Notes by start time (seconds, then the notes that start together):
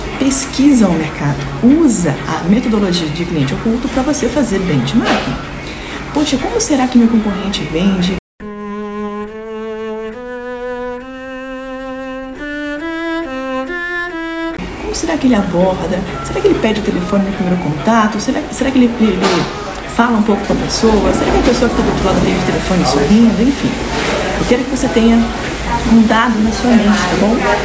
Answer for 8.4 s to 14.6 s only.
8.40 G#3
9.27 A3
10.12 B3
11.01 C4
12.39 D4
12.80 E4
13.24 C4
13.67 F4
14.10 E4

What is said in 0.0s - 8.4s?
Pesquisa o mercado, usa a metodologia de cliente oculto para você fazer benchmarking. Poxa, como será que meu concorrente vende?